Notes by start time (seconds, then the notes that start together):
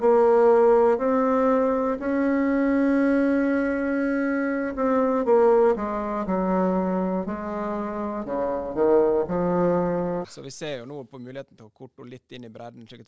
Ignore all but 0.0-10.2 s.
0.00 A#3
0.97 C4
1.99 C#4
4.75 C4
5.25 A#3
5.75 G#3
6.25 F#3
7.25 G#3
8.25 C#3
8.75 D#3
9.27 F3